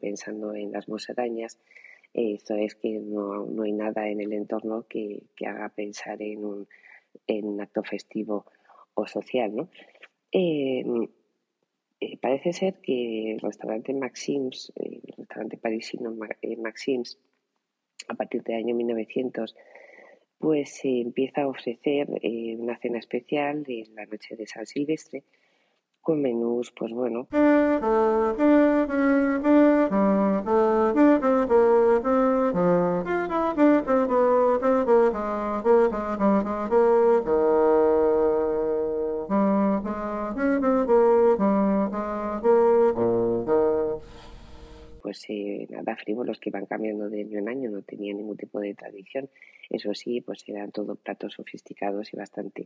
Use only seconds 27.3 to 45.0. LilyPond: \new Staff \with { instrumentName = "bassoon" } { \time 4/4 \tempo 4 = 115 d'4 a4 d'4 cis'4 | d'4 g4 a4 d'8 c'8 | ais4 c'4 f4 f'8 e'8 | d'8 c'8 b4 c'8 ais8 gis4 |
ais8 gis8 g8 gis8 ais4 dis4~ | dis2. g4 | gis4 cis'8 c'8 ais4 g4 | gis4 ais4 ais,4 dis4 | }